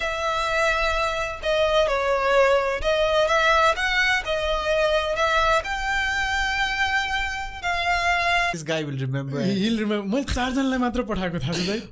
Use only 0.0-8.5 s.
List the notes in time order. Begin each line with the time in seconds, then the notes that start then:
0.00 E5
1.42 D#5
1.87 C#5
2.81 D#5
3.27 E5
3.75 F#5
4.25 D#5
5.15 E5
5.64 G5
7.62 F5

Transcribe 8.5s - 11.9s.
मैले चारजनालाई मात्र पठाएको थाहा छ दाइ?